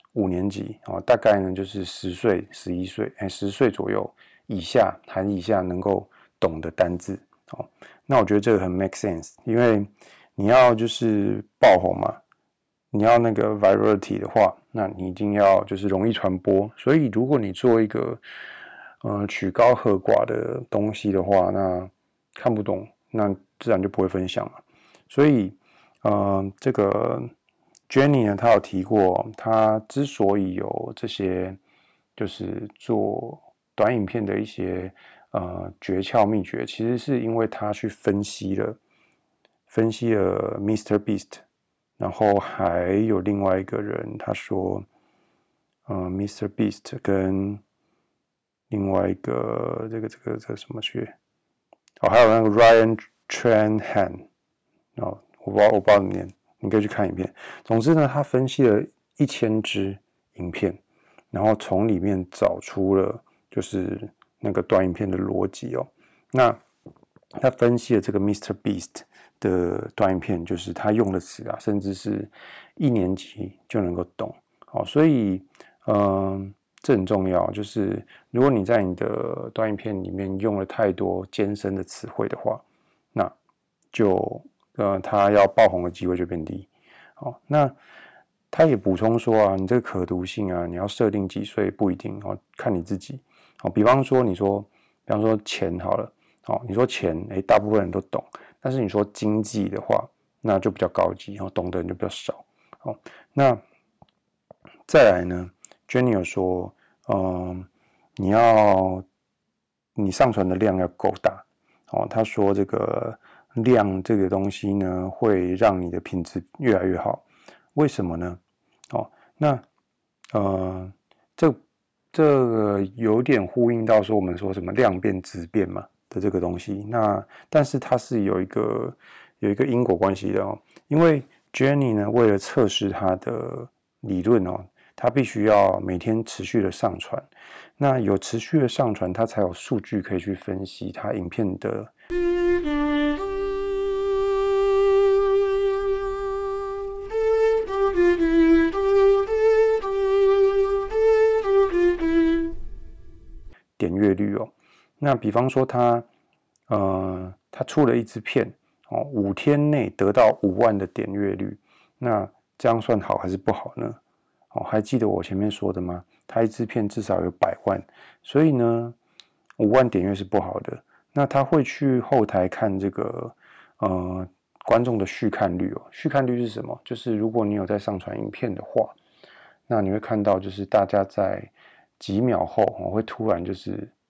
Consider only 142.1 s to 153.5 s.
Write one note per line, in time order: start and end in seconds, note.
142.10 142.64 F4
142.64 143.17 D4
143.17 147.09 G4
147.10 147.64 A4
147.67 147.94 G4
147.94 148.18 F4
148.18 148.72 E4
148.72 149.26 G4
149.26 149.81 A4
149.81 150.89 G4
150.90 151.42 A4
151.42 151.69 G4
151.71 151.98 F4
151.99 152.53 E4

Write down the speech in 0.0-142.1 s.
五年级哦，大概呢就是十岁、十一岁，哎，十岁左右以下，含以下能够懂的单字哦。那我觉得这个很 make sense，因为 你要就是爆红嘛，你要那个 virality 的话，那你一定要就是容易传播。所以如果你做一个呃曲高和寡的东西的话，那看不懂，那自然就不会分享了。所以。呃，这个 Jenny 呢，她有提过，她之所以有这些，就是做短影片的一些呃诀窍秘诀，其实是因为她去分析了，分析了 Mr. Beast，然后还有另外一个人，他说，呃，Mr. Beast 跟 另外一个这个这个这个什么学，哦，还有那个 Ryan Tranhan，哦。我不知道，我不知道怎么念，你可以去看影片。总之呢，他分析了一千支影片，然后从里面找出了就是那个短影片的逻辑哦。那 他分析了这个 Mr. Beast 的短影片，就是他用的词啊，甚至是一年级就能够懂。好，所以嗯、这很重要。就是如果你在你的短影片里面用了太多艰深的词汇的话，那就。呃，他要爆红的机会就变低。好，那他也补充说啊，你这个可读性啊，你要设定几岁不一定哦，看你自己。好，比方说你说，比方说钱好了，好，你说钱，诶，大部分人都懂。但是你说经济的话，那就比较高级，然后懂的人就比较少。好，那再来呢，Jenny 有说，嗯，你要你上传的量要够大。哦，他说这个。量这个东西呢，会让你的品质越来越好。为什么呢？哦，那呃，这这个有点呼应到说我们说什么量变质变嘛的这个东西。那但是它是有一个有一个因果关系的哦。因为 Jenny 呢，为了测试它的 理论哦，它必须要每天持续的上传。那有持续的上传，它才有数据可以去分析它影片的